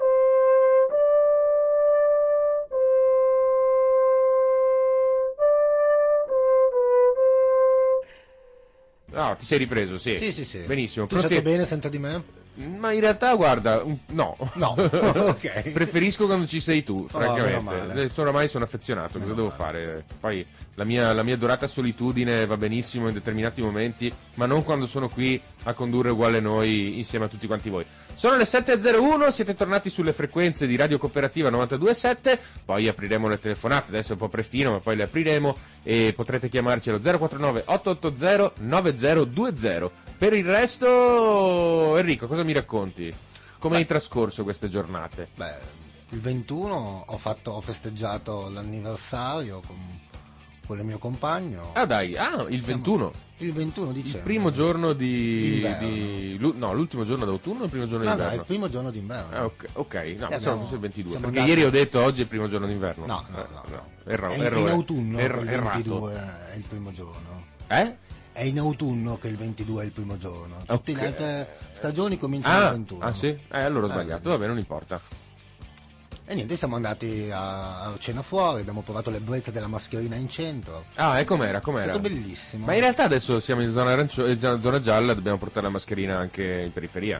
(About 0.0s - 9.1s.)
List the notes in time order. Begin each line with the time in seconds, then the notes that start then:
0.00 C5
0.90 D5
2.71 C5
5.38 D5
6.28 C5
6.72 B4
7.15 C5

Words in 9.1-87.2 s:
No, ti sei ripreso, sì. Sì, sì, sì. Benissimo. Tu Pronti- stato bene senza di me? Ma in realtà, guarda, no. No, ok. Preferisco quando ci sei tu, Oh, francamente. Adesso oramai sono affezionato, cosa Meno devo male. fare? Poi la mia, la mia dorata solitudine va benissimo in determinati momenti, ma non quando sono qui a condurre uguale noi insieme a tutti quanti voi. Sono le 7.01, siete tornati sulle frequenze di Radio Cooperativa 92.7, poi apriremo le telefonate, adesso è un po' prestino, ma poi le apriremo e potrete chiamarci allo 049 880 9020. Per il resto, Enrico, cosa mi racconti? Come hai trascorso queste giornate? Beh, il 21 ho, fatto, ho festeggiato l'anniversario con, con il mio compagno. Ah dai, ah, il Siamo- 21, Il 21 dicembre. il primo giorno di... Di- no, l'ultimo giorno d'autunno o il primo giorno No, no, d'inverno? il primo giorno d'inverno. Ah, ok, ok, no, E pensavo abbiamo- fosse il 22, siamo perché andati- ieri ho detto oggi è il primo giorno d'inverno. No, no, Eh, no, no. erro- è in, in autunno Er- il errato. 22 è il primo giorno. Eh? È in autunno che il 22 è il primo giorno. Tutte Ok. le altre stagioni cominciano il Ah, 21. ah sì? Eh, allora ho Eh, sbagliato, vedi. vabbè, non importa. E niente, siamo andati a, a cena fuori, abbiamo provato l'ebbrezza della mascherina in centro. Ah, e com'era, È com'era? stato bellissimo. Ma in realtà adesso siamo in zona, arancio- in zona gialla, dobbiamo portare la mascherina anche in periferia.